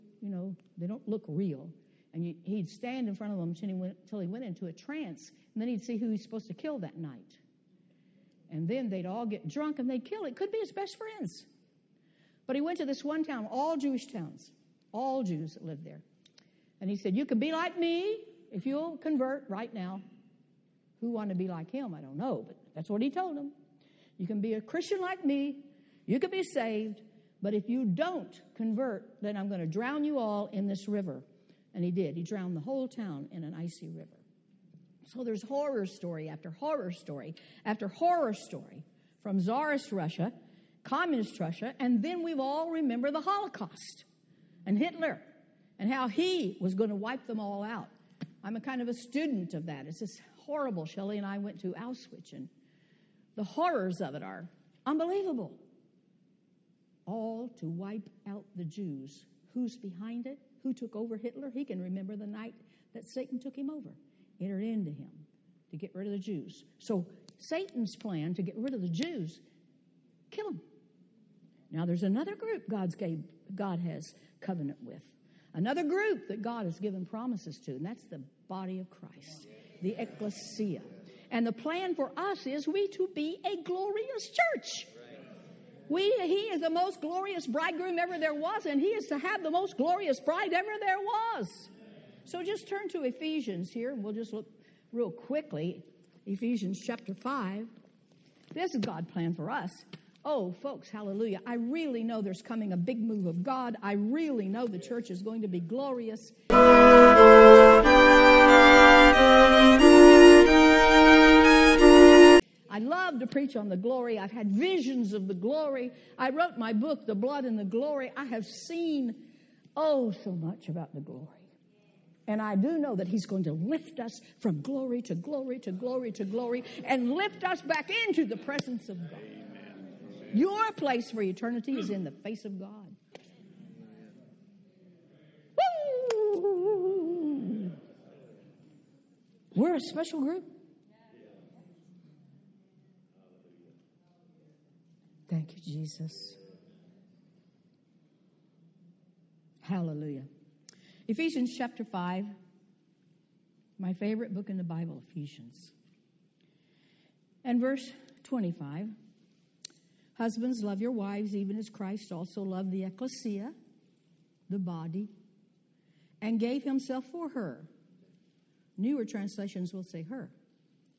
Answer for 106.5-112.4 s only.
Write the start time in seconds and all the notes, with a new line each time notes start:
106.50 G#3 B3 E4 B4
107.15 A3 C5
107.83 B3 D4 G4 G5
108.47 F5
109.12 C4 D#5
109.78 D4 F4 A#4 A#5
110.45 D#4 G5
111.43 G#5
111.78 D4 F4 A#5